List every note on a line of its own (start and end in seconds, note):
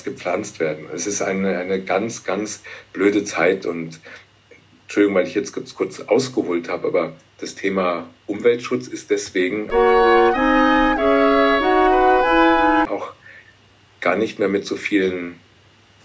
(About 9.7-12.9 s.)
9.70 10.34 A#3
9.70 10.01 F#4
9.70 10.32 C#5
9.70 10.35 F#5
10.01 10.33 F4
10.32 10.96 C4
10.32 10.96 D#4
10.32 10.95 D#5
10.32 10.96 G#5
10.96 11.59 C#4
10.96 11.59 G#4
10.96 11.91 C#5
10.96 11.59 E5
11.59 12.22 D#4
11.59 12.23 F#4
11.59 12.22 F#5
11.91 12.85 B4
12.22 12.85 E4
12.22 12.56 E4
12.22 12.85 G#5
12.56 12.85 D#4